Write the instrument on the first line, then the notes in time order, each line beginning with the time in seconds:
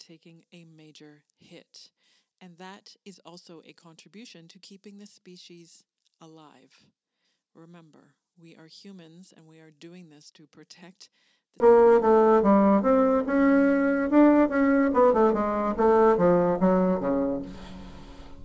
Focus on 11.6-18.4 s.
bassoon
11.60 A#3
12.01 A3
12.42 G3
12.82 C4
13.26 C#4
14.10 D4
14.49 C#4
14.93 B3
15.13 A3
15.33 G#3
15.76 A3
16.17 F3
16.60 F#3
17.00 C#3